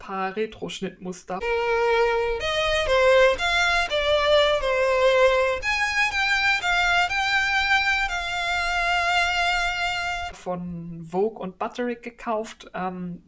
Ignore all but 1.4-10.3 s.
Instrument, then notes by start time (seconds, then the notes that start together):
violin
1.40 A#4
2.39 D#5
2.86 C5
3.38 F5
3.90 D5
4.61 C5
5.62 G#5
6.11 G5
6.61 F5
7.09 G5
8.08 F5